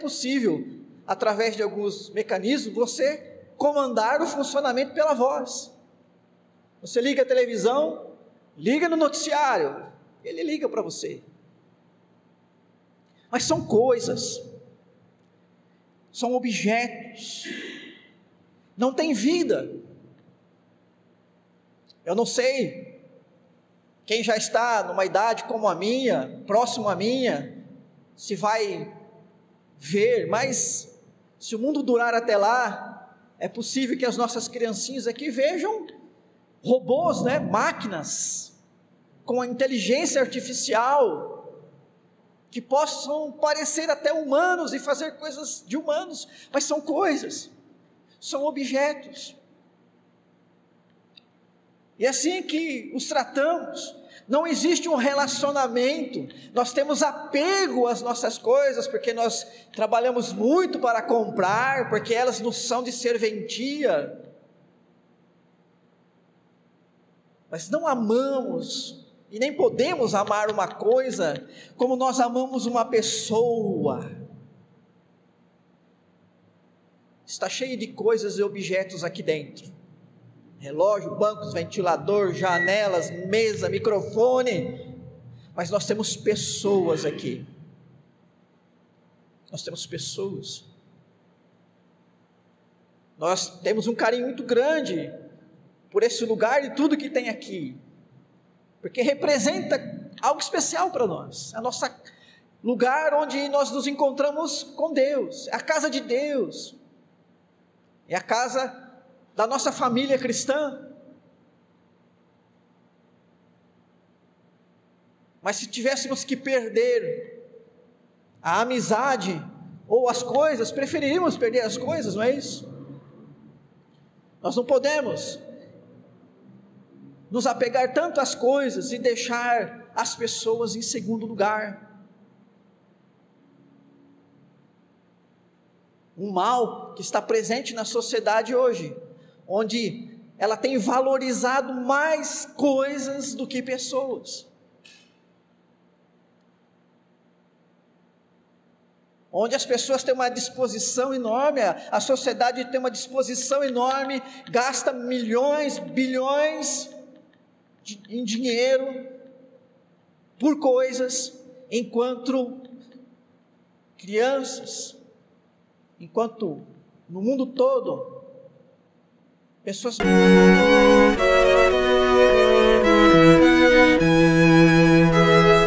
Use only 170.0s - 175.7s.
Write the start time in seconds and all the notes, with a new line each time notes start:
170.00 F#3 C#4 A#4 F#5
170.55 G#3 B4
171.14 A#3 F#4 C#5 E5
171.44 D#5
171.56 E5
171.70 B3 B4 D#5
172.31 A3
172.81 G#3 E4 E5
173.12 E3
173.39 B3 F#5
173.70 D#4
173.98 E3 E4 G#5
175.12 G#4 E5